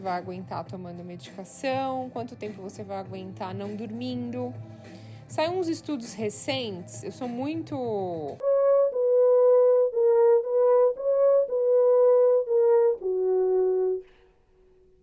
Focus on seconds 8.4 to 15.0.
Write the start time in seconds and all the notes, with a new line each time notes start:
8.40 C#5
8.92 B4
9.92 A#4
10.43 B4
10.96 C#5
11.49 B4
12.46 A#4
13.01 F#4